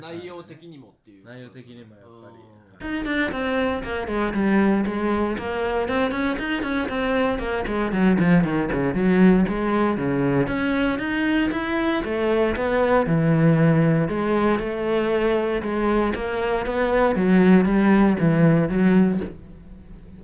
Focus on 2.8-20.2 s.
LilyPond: \new Staff \with { instrumentName = "cello" } { \time 4/4 \tempo 4 = 117 dis'8 d'8 c'4 ais8 gis8 g4 | gis4 ais4 c'8 cis'8 dis'8 cis'8 | c'4 ais8 gis8 fis8 f8 dis8 cis8 | fis4 gis4 cis4 cis'4 |
dis'4 e'4 a4 b4 | e2 gis4 a4~ | a4 gis4 ais4 b4 | fis4 g4 e4 fis4 | }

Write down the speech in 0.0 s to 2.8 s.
内容的にもっていう内容的にもやっぱりうん。